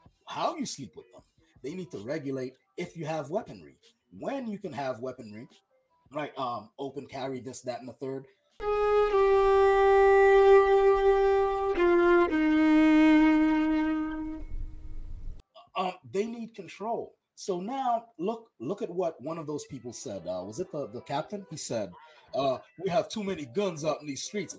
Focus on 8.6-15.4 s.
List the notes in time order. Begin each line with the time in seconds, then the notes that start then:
8.60 G#4
9.12 G4
11.77 F4
12.28 D#4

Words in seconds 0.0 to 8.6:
how you sleep with them. They need to regulate if you have weaponry, when you can have weaponry, right? Um, open carry, this, that, and the third.